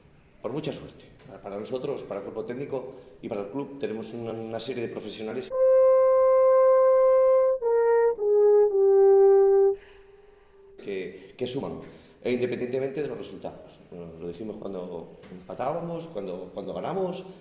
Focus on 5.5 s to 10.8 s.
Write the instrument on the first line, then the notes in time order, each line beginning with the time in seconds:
horn
5.50 C5
7.61 A#4
8.17 G#4
8.69 G4